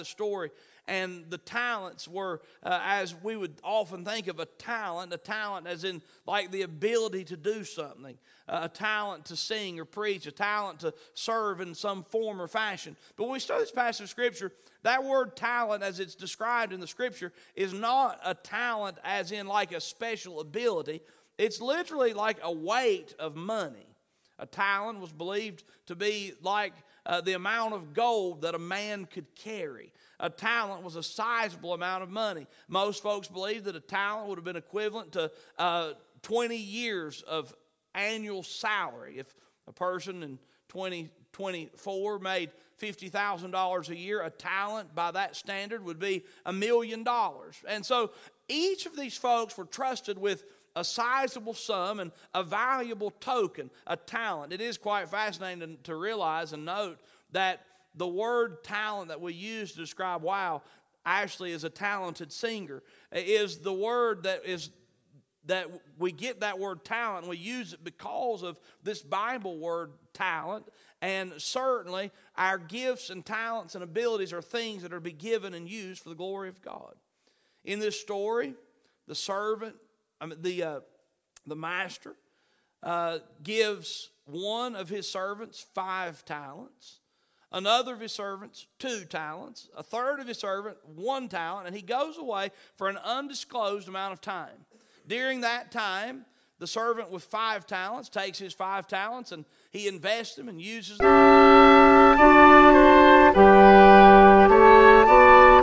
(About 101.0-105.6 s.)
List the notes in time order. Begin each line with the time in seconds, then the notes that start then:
101.00 C#4 G4 E5 A5
102.17 D4 F#4 D5
102.73 C5
103.33 G3 G4 B4 G5
104.47 A3 C#5 A5
105.05 B3 F#4 D5